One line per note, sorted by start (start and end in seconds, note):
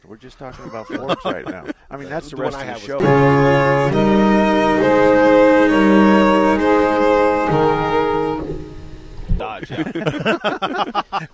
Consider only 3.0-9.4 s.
3.00 3.88 C#3
3.00 3.92 F4
3.00 3.90 G#4
3.00 3.91 C#5
3.88 4.78 G3
3.88 8.40 D#4
3.88 4.79 A#4
3.88 4.81 D#5
4.79 5.71 G#3
4.79 5.69 G#4
4.79 5.68 C5
5.68 6.58 G3
5.68 6.60 A#4
5.68 6.58 C#5
6.58 7.48 G#3
6.58 8.39 G#4
6.58 7.49 C5
7.50 8.39 D#3
7.50 8.40 A#4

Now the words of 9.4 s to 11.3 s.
Dodge. Yeah.